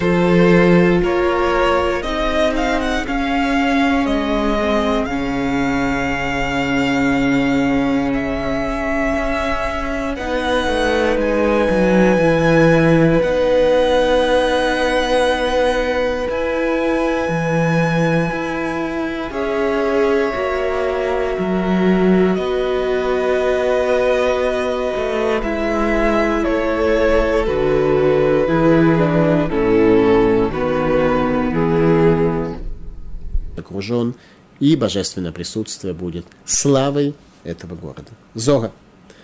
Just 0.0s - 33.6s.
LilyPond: <<
  \new Staff \with { instrumentName = "violin" } { \time 4/4 \tempo 4 = 59 c''4 cis''4 dis''8 f''16 fis''16 f''4 | dis''4 f''2. | e''2 fis''4 gis''4~ | gis''4 fis''2. |
gis''2. e''4~ | e''2 dis''2~ | dis''4 e''4 cis''4 b'4~ | b'4 a'4 b'4 gis'4 | }
  \new Staff \with { instrumentName = "violin" } { \time 4/4 a'4 ais'4 gis'2~ | gis'1~ | gis'2 b'2~ | b'1~ |
b'2. cis''4~ | cis''4 ais'4 b'2~ | b'2 a'2 | gis'4 e'4 fis'4 e'4 | }
  \new Staff \with { instrumentName = "viola" } { \time 4/4 f'2 dis'4 cis'4~ | cis'8 c'8 cis'2.~ | cis'2 dis'2 | e'4 dis'2. |
e'2. gis'4 | fis'1~ | fis'4 e'2 fis'4 | e'8 d'8 cis'4 b2 | }
  \new Staff \with { instrumentName = "cello" } { \time 4/4 f4 ais4 c'4 cis'4 | gis4 cis2.~ | cis4 cis'4 b8 a8 gis8 fis8 | e4 b2. |
e'4 e4 e'4 cis'4 | ais4 fis4 b2~ | b8 a8 gis4 a4 d4 | e4 a,4 dis4 e4 | }
>>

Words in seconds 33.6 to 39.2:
окружен, и божественное присутствие будет славой этого города. Зора.